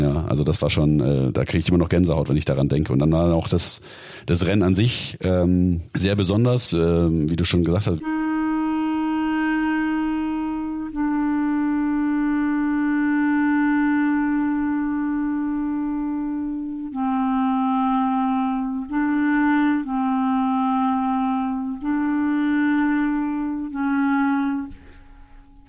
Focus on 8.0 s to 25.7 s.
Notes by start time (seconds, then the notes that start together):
8.00 D#4
10.91 D4
16.92 C4
18.89 D4
19.83 C4
21.81 D4
23.70 C#4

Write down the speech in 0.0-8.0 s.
Ja, also das war schon, äh, da kriege ich immer noch Gänsehaut, wenn ich daran denke. Und dann war auch das das Rennen an sich ähm, sehr besonders, äh, wie du schon gesagt hast.